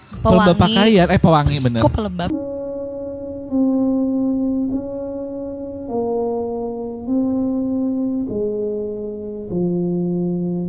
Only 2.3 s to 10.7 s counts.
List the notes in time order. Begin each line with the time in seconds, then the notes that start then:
2.30 C#4
3.49 C4
4.71 C#4
5.88 A#3
7.06 C4
8.28 G#3
9.50 F3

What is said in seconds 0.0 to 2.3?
pewangi. Pelembab pakaian, eh pewangi bener. Kok pelembab